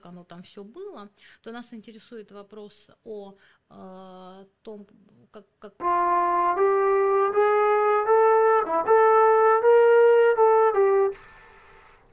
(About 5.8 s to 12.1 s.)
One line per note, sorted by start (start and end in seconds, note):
5.80 6.56 F4
6.56 7.32 G4
7.33 8.05 G#4
8.05 8.62 A4
8.65 8.84 E4
8.86 9.62 A4
9.62 10.36 A#4
10.36 10.74 A4
10.74 11.12 G4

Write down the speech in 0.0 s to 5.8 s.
оно там все было, то нас интересует вопрос о э, том, как, как